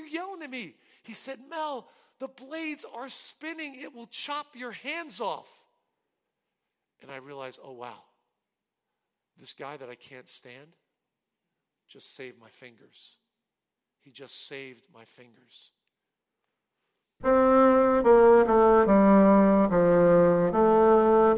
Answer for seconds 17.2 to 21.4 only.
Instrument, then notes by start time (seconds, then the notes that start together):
bassoon
17.23 C4
18.03 A#3
18.47 A3
18.86 G3
19.69 F3
20.52 A3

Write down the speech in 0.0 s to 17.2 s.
yelling at me? He said, Mel, the blades are spinning. It will chop your hands off. And I realized, oh, wow, this guy that I can't stand just saved my fingers. He just saved my fingers.